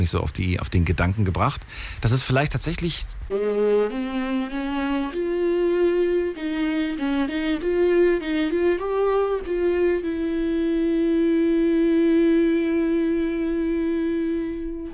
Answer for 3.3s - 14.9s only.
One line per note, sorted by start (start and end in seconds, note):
3.30 3.90 G#3
3.90 4.50 C4
4.50 5.11 C#4
5.12 6.34 F4
6.36 6.97 D#4
6.98 7.28 C#4
7.28 7.59 D#4
7.61 8.20 F4
8.20 8.50 D#4
8.50 8.78 F4
8.78 9.39 G4
9.45 10.03 F4
10.03 14.93 E4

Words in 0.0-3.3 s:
mich so auf, die, auf den Gedanken gebracht, dass es vielleicht tatsächlich